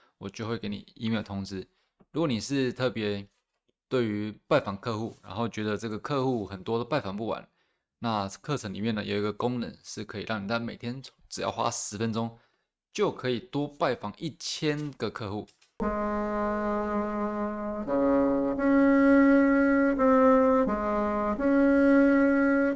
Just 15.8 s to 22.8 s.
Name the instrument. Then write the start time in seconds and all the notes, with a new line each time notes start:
bassoon
15.80 G#3
17.85 C#3
18.56 C#4
19.97 C4
20.66 G#3
21.37 C#4